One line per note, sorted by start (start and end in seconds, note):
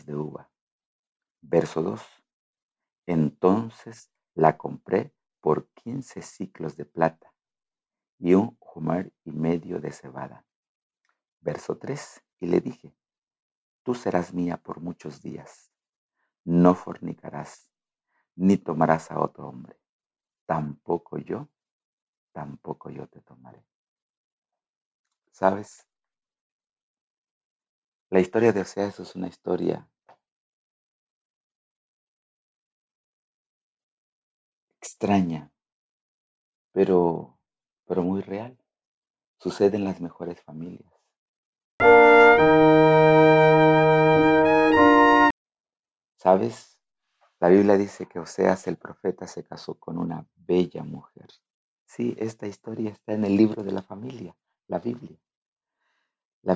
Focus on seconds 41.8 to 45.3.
41.80 42.38 A#3
41.80 42.37 D4
41.80 45.30 A#4
41.80 42.38 F5
42.37 44.14 D#3
42.37 44.73 D#4
42.37 44.43 G5
44.16 44.74 D#4
44.44 44.72 G#5
44.72 45.30 D4
44.72 45.30 F4
44.72 45.30 A#5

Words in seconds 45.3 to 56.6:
¿Sabes? La Biblia dice que Oseas el profeta se casó con una bella mujer. Sí, esta historia está en el libro de la familia, la Biblia. La